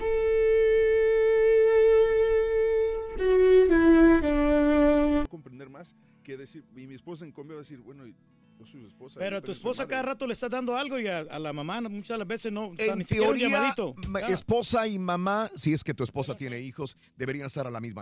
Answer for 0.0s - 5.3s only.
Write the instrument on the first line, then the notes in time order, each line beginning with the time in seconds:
viola
0.00 A4
3.19 F#4
3.69 E4
4.22 D4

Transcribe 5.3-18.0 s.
a comprender más que decir, y mi esposa en cambio va a decir, bueno, y yo soy su esposa. Pero tu esposa madre". cada rato le estás dando algo y a, a la mamá muchas de las veces no, En ni teoría, llamadito. esposa y mamá, si es que tu esposa tiene hijos, deberían estar a la misma